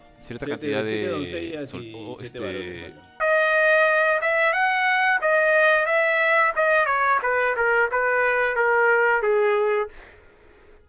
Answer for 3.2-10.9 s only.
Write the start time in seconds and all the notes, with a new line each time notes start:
3.20 D#5
4.21 E5
4.52 F#5
5.21 D#5
5.85 E5
6.55 D#5
6.86 C#5
7.22 B4
7.56 A#4
7.91 B4
8.55 A#4
9.22 G#4